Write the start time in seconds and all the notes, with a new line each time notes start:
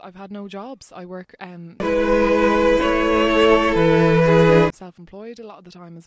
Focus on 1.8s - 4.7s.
1.80 G#3 E4 B4
2.80 A3 C#5
3.26 A4
3.74 E3 B4
4.26 G#4
4.48 D4